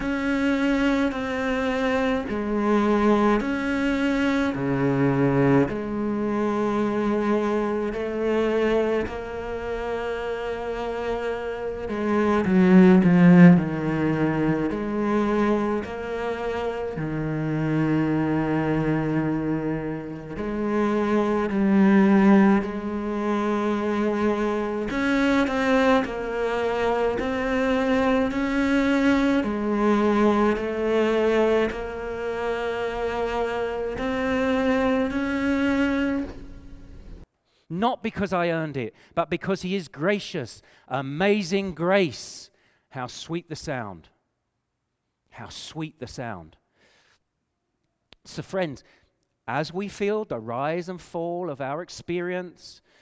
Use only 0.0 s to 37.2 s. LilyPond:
\new Staff \with { instrumentName = "cello" } { \time 4/4 \tempo 4 = 53 cis'4 c'4 gis4 cis'4 | cis4 gis2 a4 | ais2~ ais8 gis8 fis8 f8 | dis4 gis4 ais4 dis4~ |
dis2 gis4 g4 | gis2 cis'8 c'8 ais4 | c'4 cis'4 gis4 a4 | ais2 c'4 cis'4 | }